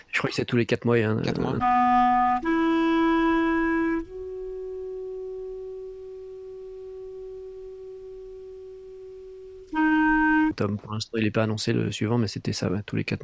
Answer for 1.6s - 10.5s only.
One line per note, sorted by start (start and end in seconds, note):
1.60 2.41 B3
2.42 4.02 E4
4.02 9.69 F#4
9.72 10.51 D#4